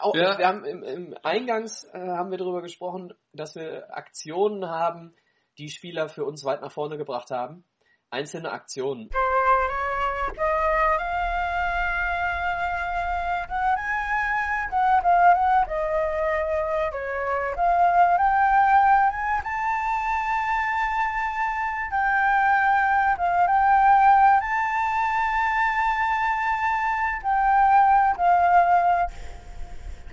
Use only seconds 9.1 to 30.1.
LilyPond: \new Staff \with { instrumentName = "flute" } { \time 4/4 \tempo 4 = 96 c''4 cis''4 dis''4 f''4~ | f''2. fis''8 gis''8~ | gis''4 fis''8 f''8 fis''8 dis''4.~ | dis''8 cis''4 f''4 g''4. |
gis''8 a''2.~ a''8~ | a''8 g''2 f''8 g''4~ | g''8 a''2.~ a''8~ | a''4 g''4. f''4. | }